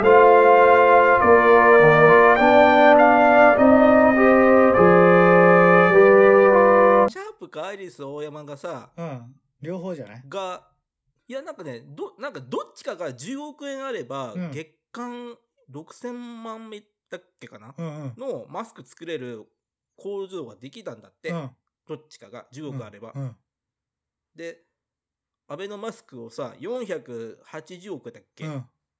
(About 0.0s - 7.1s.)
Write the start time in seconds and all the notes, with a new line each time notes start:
0.00 A3 F4 C5 F5
1.20 A#3 A#4 D5
1.79 D#3
2.08 F4
2.35 B3 D4 D5 G5
2.98 F5
3.56 C4 D#4 D#5
4.15 G4 C5
4.73 F3 G#4 D5
5.88 G3 G4 B4
6.52 F4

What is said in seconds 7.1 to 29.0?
シャープかアイリス大山がさ、うん。両方じゃない？が、いや、なんかね、ど、なんかどっちかが10億円あれば、うん月間 6000万目だっけかな、うんうん。のマスク作れる工場ができたんだって。うん。どっちかが10億あれば。うん。で、アベノマスクをさ、480億だっけ、うん。